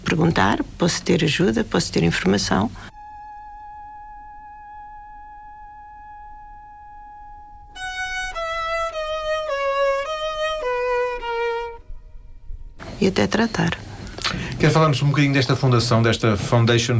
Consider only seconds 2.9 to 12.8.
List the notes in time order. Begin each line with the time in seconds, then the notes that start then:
2.90 G#5
7.75 F#5
8.35 E5
8.92 D#5
9.48 C#5
10.05 D#5
10.62 B4
11.19 A#4